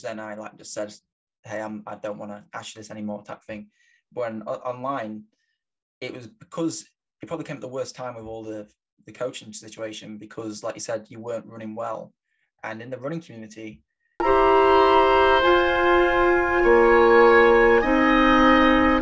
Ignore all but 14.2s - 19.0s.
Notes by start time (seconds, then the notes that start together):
14.20 E4 G4 C5 A#5
15.42 F4 G#5
16.63 A#3 C#5
17.81 C4 D#4 D#5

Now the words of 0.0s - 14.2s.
Then I like just said, "Hey, I'm I don't want to ask you this anymore," type thing. When, online, it was because it probably came at the worst time with all the the coaching situation because, like you said, you weren't running well, and in the running community,